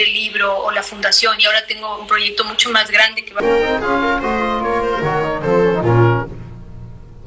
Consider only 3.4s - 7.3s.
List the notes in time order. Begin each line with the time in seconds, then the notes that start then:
3.40 A#3 C#4 A#4 G5
3.61 C4 D#4
3.79 C#4 F4 G#4 F5
4.02 A#4
4.20 A3 F#4 C5 D#5
4.40 F4
4.60 A#3 A#4 C#5
4.82 C5
5.02 D#3 F#4 C#5
5.23 D#4
5.41 F3 C4 A4 C5
5.63 C#4
5.74 D#4
5.81 A#2 C#4 F4 A#4